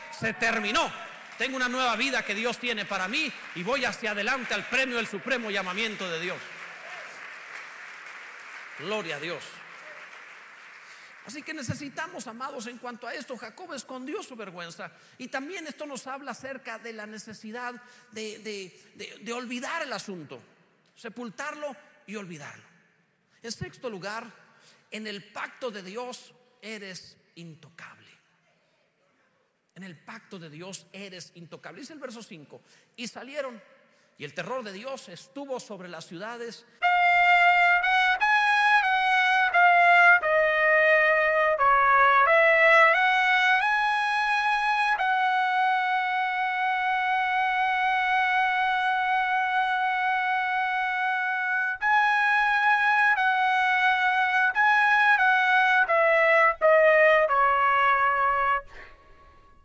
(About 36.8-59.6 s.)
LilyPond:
\new Staff \with { instrumentName = "trumpet" } { \time 4/4 \tempo 4 = 88 f''4. fis''8 gis''4 fis''4 | f''4 dis''2 cis''4 | e''4 fis''4 gis''2 | fis''1~ |
fis''1~ | fis''2 gis''2 | fis''2 gis''4 fis''4 | e''4 dis''4 cis''2 | }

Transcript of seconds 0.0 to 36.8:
se terminó. Tengo una nueva vida que Dios tiene para mí y voy hacia adelante al premio del supremo llamamiento de Dios. Gloria a Dios. Así que necesitamos, amados, en cuanto a esto, Jacob escondió su vergüenza. Y también esto nos habla acerca de la necesidad de, olvidar el asunto, sepultarlo y olvidarlo. En sexto lugar, en el pacto de Dios eres intocable. En el pacto de Dios eres intocable. Dice el verso 5. Y salieron y el terror de Dios estuvo sobre las ciudades